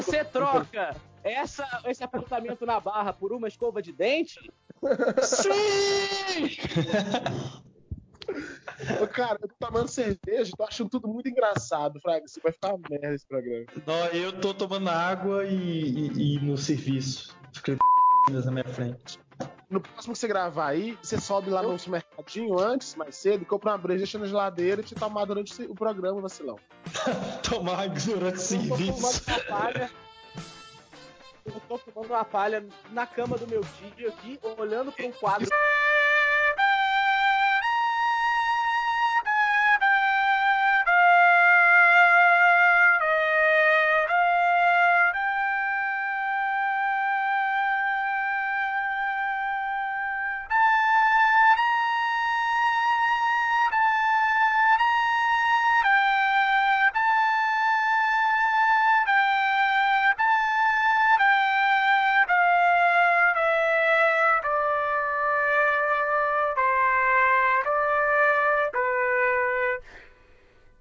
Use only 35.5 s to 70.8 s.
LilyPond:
\new Staff \with { instrumentName = "trumpet" } { \time 4/4 \tempo 4 = 56 d''4 g''4 ais''4. gis''8 | g''4 f''2 dis''4 | f''4 g''2.~ | g''2 a''4 ais''4~ |
ais''4 a''4 ais''4 g''4 | a''2 g''4 a''4 | g''4 f''4 e''4 d''4~ | d''4 c''4 d''4 b'4 | }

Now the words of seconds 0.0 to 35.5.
Você troca essa, esse apartamento na barra por uma escova de dente? Sim! Ô, cara, eu tô tomando cerveja, tô achando tudo muito engraçado, Fraga. Você vai ficar uma merda esse programa. Não, eu tô tomando água e, e, e no serviço. Fiquei na minha frente. No próximo que você gravar aí, você sobe lá no supermercadinho antes, mais cedo, compra uma breja, deixa na geladeira e te tomar durante o programa, vacilão. Tomar durante o Eu serviço. palha. Eu tô fumando uma palha na cama do meu tio aqui, olhando para um quadro